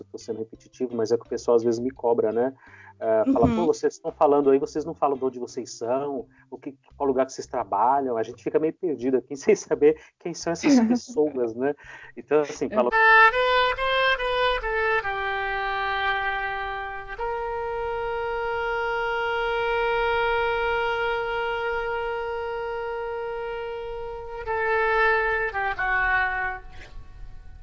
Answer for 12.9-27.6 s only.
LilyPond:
\new Staff \with { instrumentName = "oboe" } { \time 4/4 \tempo 4 = 140 a'4 b'4 c''4 b'4 | a'4 g'2.~ | g'2 ais'2~ | ais'1~ |
ais'1~ | ais'1~ | ais'2. a'4~ | a'4. g'8 fis'2 | }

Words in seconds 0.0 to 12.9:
estou sendo repetitivo, mas é que o pessoal às vezes me cobra, né? É, uhum. Fala, pô, vocês estão falando aí, vocês não falam de onde vocês são, o que, qual lugar que vocês trabalham, a gente fica meio perdido aqui sem saber quem são essas pessoas, né? Então, assim, para uhum.